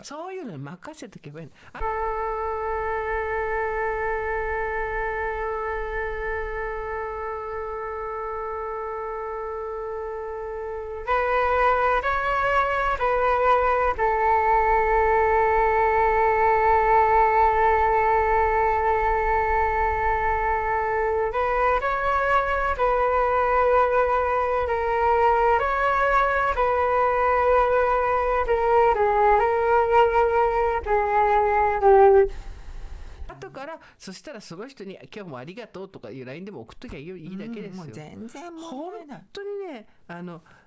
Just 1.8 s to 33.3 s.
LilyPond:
\new Staff \with { instrumentName = "flute" } { \time 4/4 \tempo 4 = 63 a'1~ | a'1~ | a'4.~ a'16 b'4 cis''4 b'16~ | b'8. a'2.~ a'16~ |
a'1~ | a'8 b'8 cis''4 b'2 | ais'4 cis''4 b'2 | ais'8 gis'8 ais'4. gis'4 g'8 | }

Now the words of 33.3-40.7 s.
後からそしたらその人に「今日もありがとう」とかいう LINE でも送っときゃいいよいいだけですよ。もう全然問題ない。本当にねあの